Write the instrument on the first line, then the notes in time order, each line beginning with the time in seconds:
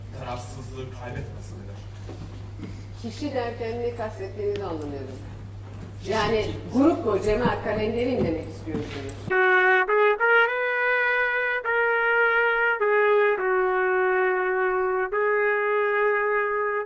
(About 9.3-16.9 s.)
trumpet
9.30 F#4
9.88 G#4
10.19 A#4
10.47 B4
11.64 A#4
12.80 G#4
13.38 F#4
15.11 G#4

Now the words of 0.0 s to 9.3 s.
tarafsızlığı kaybetmesi midir? Kişi derken ne kastettiğinizi anlamıyorum. Yani grup mu, cemaat, kalenderin demek istiyorsunuz?